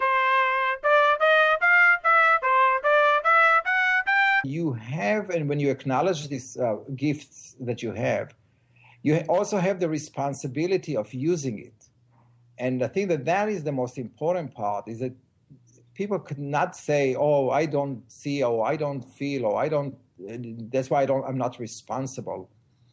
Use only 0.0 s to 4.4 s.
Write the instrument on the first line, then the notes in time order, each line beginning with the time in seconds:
trumpet
0.00 C5
0.83 D5
1.19 D#5
1.60 F5
2.03 E5
2.42 C5
2.83 D5
3.23 E5
3.64 F#5
4.05 G5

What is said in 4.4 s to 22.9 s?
you have and when you acknowledge these uh, gifts that you have, you also have the responsibility of using it. And I think that that is the most important part: is that people could not say, "Oh, I don't see," or "I don't feel," or "I don't." That's why I don't. I'm not responsible.